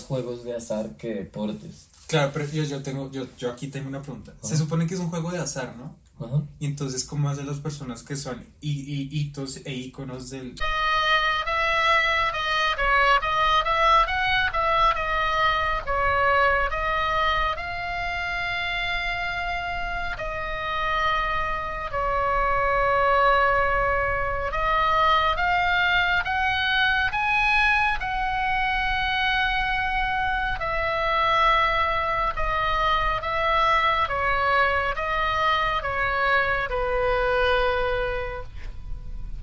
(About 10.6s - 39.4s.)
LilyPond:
\new Staff \with { instrumentName = "oboe" } { \time 4/4 \tempo 4 = 69 dis''4 e''4 dis''8 cis''8 dis''8 e''8 | fis''8 e''8 dis''4 cis''4 dis''4 | f''2. dis''4~ | dis''4 cis''2. |
dis''4 f''4 fis''4 gis''4 | fis''2. e''4~ | e''4 dis''4 e''4 cis''4 | dis''4 cis''4 b'2 | }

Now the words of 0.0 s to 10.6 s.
juegos de azar que deportes. Claro, pero yo, yo, tengo, yo, yo aquí tengo una pregunta. Se supone que es un juego de azar, ¿no? Ajá. Y entonces, ¿cómo hacen las personas que son hitos e iconos de